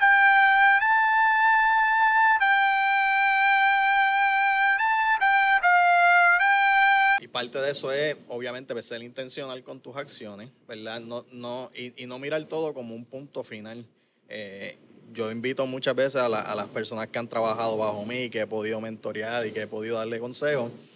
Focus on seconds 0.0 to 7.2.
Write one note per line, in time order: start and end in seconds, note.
0.00 0.80 G5
0.80 2.40 A5
2.40 4.78 G5
4.78 5.18 A5
5.20 5.60 G5
5.62 6.39 F5
6.39 7.18 G5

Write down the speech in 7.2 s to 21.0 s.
Y parte de eso es, obviamente, pues, ser intencional con tus acciones, ¿verdad? No, no, y, no mirar todo como un punto final. Eh, yo invito muchas veces a las personas que han trabajado bajo mí, que he podido mentorear y que he podido darle consejos,